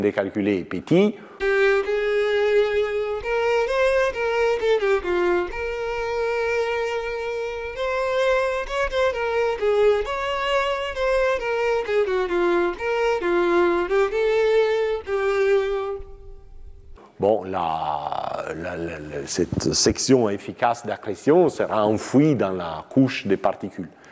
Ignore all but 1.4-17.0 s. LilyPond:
\new Staff \with { instrumentName = "violin" } { \time 4/4 \tempo 4 = 132 g'4 gis'2. | ais'4 c''4 ais'4 a'8 g'8 | f'4 ais'2.~ | ais'2 c''2 |
cis''8 c''8 ais'4 gis'4 cis''4~ | cis''4 c''4 ais'4 gis'8 fis'8 | f'4 ais'4 f'4. g'8 | a'2 g'2 | }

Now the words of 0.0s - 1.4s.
de calculer petits,